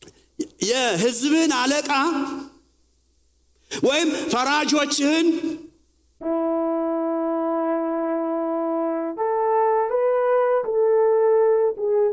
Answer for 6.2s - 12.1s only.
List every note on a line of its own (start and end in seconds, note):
6.21 9.16 E4
9.16 9.89 A4
9.89 10.63 B4
10.64 11.75 A4
11.77 12.13 G#4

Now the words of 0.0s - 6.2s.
የሕዝብህን አለቃ ወይም ፈራጆችህን